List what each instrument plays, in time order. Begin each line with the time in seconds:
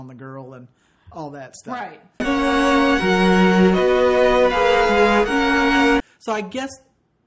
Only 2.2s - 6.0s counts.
2.20 cello A#3, viola C#4, violin C#5 F#5
2.99 cello F#3, viola F#4, violin A#4
3.73 cello B3, violin B4 D#5
4.50 cello A#3, viola G#4, violin F5
4.88 cello G#3
5.24 cello A#3, viola C#4, violin A#4 F#5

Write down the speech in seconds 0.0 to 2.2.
on the girl and all that stuff Right.